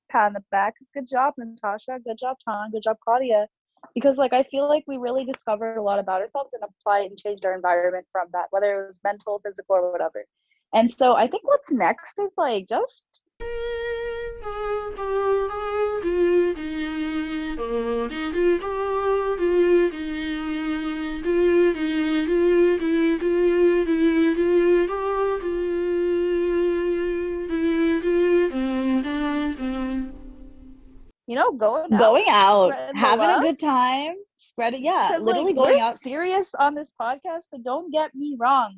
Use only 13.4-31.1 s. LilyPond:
\new Staff \with { instrumentName = "viola" } { \time 4/4 \tempo 4 = 115 ais'2 gis'4 g'4 | gis'4 f'4 dis'2 | ais4 dis'8 f'8 g'4. f'8~ | f'8 dis'2~ dis'8 f'4 |
dis'4 f'4 e'8. f'4~ f'16 | e'4 f'4 g'4 f'4~ | f'2. e'4 | f'4 c'4 d'4 c'4 | }